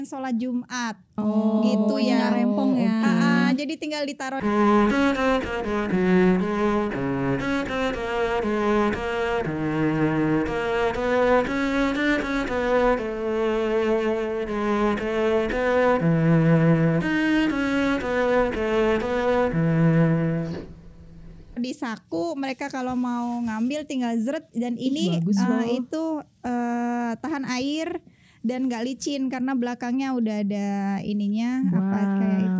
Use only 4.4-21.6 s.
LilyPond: \new Staff \with { instrumentName = "cello" } { \time 4/4 \tempo 4 = 119 gis4 cis'8 c'8 ais8 gis8 fis4 | gis4 cis4 cis'8 c'8 ais4 | gis4 ais4 dis2 | ais4 b4 cis'4 d'8 cis'8 |
b4 a2. | gis4 a4 b4 e4~ | e4 dis'4 cis'4 b4 | a4 b4 e2 | }